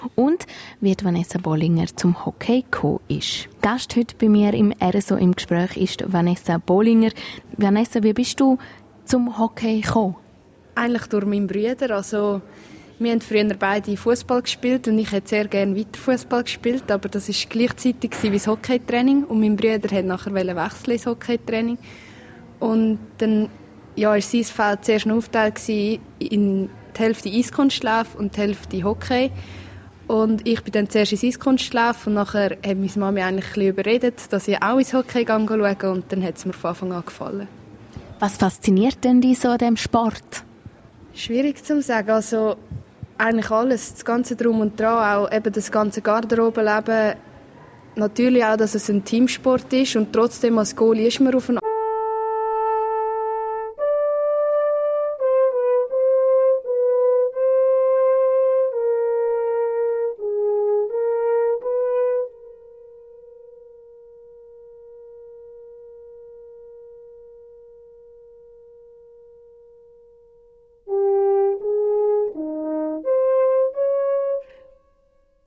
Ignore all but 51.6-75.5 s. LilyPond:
\new Staff \with { instrumentName = "horn" } { \time 4/4 \tempo 4 = 84 a'2. d''4~ | d''4 c''8 b'8 c''4 b'4 | c''2 ais'2 | gis'4 ais'4 b'4 ais'4~ |
ais'1~ | ais'1~ | ais'2. g'4 | gis'4 dis'4 c''4 cis''4 | }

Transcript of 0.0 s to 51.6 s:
und wie die Vanessa Bollinger zum Hockey gekommen ist. Gast heute bei mir im RSO im Gespräch ist Vanessa Bollinger. Vanessa, wie bist du zum Hockey gekommen? Eigentlich durch meinen Bruder. Also wir haben früher beide Fußball gespielt und ich hätte sehr gerne weiter Fußball gespielt, aber das ist gleichzeitig wie das Hockeytraining und mein Bruder hat nachher wechseln ins Hockeytraining. Und dann ja, war sein Feld zuerst ein Aufteil in die Hälfte Eiskunstlauf und die Hälfte Hockey. Und ich bin dann zuerst ins Eiskunstlauf und nachher hat meine Mami eigentlich ein überredet, dass ich auch ins Hockey schaue und dann hat es mir von Anfang an gefallen. Was fasziniert denn dich so an diesem Sport? Schwierig zu sagen. Also eigentlich alles, das ganze Drum und Dran, auch eben das ganze Garderobenleben, natürlich auch, dass es ein Teamsport ist und trotzdem als Goalie ist man auf eine